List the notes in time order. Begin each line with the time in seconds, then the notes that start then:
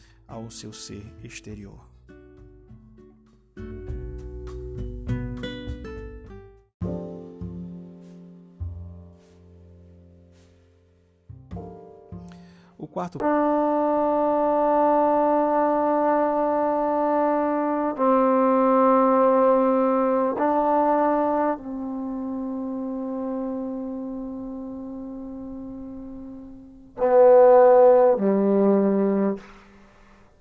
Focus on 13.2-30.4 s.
13.20 D4
17.96 C4
20.38 D4
21.57 C4
26.97 B3
28.17 G3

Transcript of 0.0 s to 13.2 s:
ao seu ser exterior. Quarto